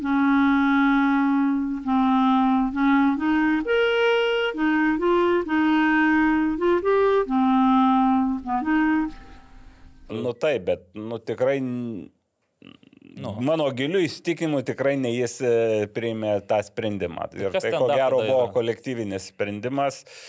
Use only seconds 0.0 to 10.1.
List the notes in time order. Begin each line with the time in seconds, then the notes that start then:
0.00 C#4
1.83 C4
2.72 C#4
3.16 D#4
3.65 A#4
4.54 D#4
4.98 F4
5.45 D#4
6.58 F4
6.81 G4
7.26 C4
8.43 B3
8.61 D#4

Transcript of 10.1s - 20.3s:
nėra, nu taip, bet nu, tikrai Nu. Mano giliu įstikinimu tikrai ne jis e, priėmė tą sprendimą. Ir kas tai ko gero buvo yra? kolektyvinis sprendimas.